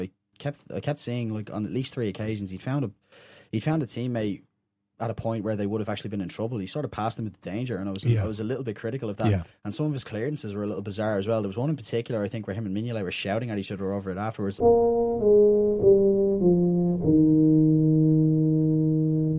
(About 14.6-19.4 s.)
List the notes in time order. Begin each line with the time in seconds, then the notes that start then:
14.60 A#3
15.19 G#3
15.81 G3
16.40 F3
17.03 D#3